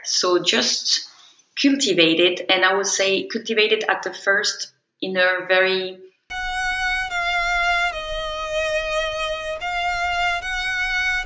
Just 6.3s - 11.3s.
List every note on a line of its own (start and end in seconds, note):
6.30 7.10 F#5
7.10 7.92 F5
7.92 9.58 D#5
9.60 10.41 F5
10.41 11.24 F#5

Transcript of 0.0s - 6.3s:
So just cultivate it, and I would say cultivate it at the first in a very